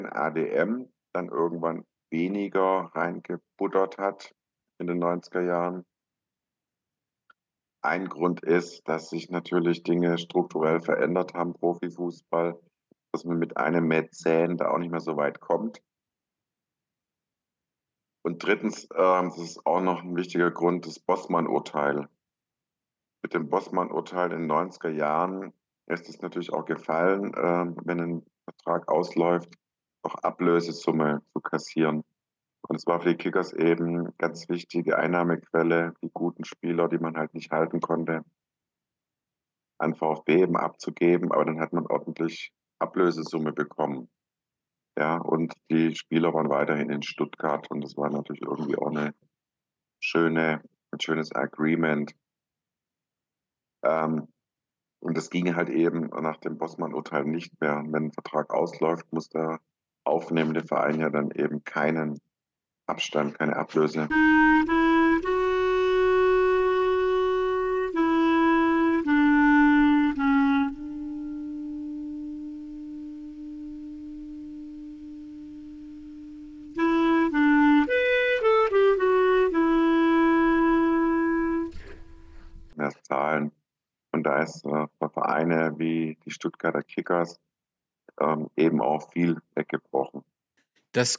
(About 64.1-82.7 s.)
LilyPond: \new Staff \with { instrumentName = "clarinet" } { \time 4/4 \tempo 4 = 109 dis'4 e'4 fis'2~ | fis'2. e'4~ | e'4 d'2 cis'4 | d'1~ |
d'1~ | d'2. e'4 | d'4 b'4 a'8 g'8 fis'4 | e'1 | }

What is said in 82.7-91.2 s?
mehr zahlen. Und da ist äh, für Vereine wie die Stuttgarter Kickers ähm, eben auch viel weggebrochen. Das